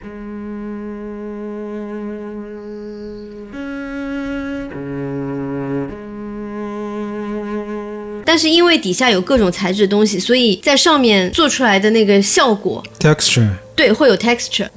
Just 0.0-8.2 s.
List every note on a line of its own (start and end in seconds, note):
0.03 3.52 G#3
3.52 4.70 C#4
4.73 5.88 C#3
5.88 8.24 G#3